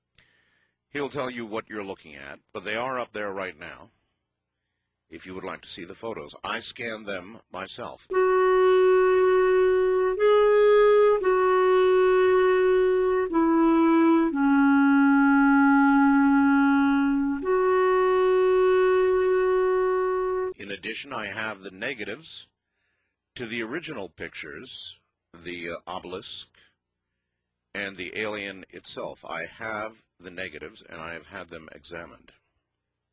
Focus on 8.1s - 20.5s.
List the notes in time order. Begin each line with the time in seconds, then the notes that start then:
8.10 F#4
10.16 G#4
11.20 F#4
13.30 E4
14.30 C#4
17.42 F#4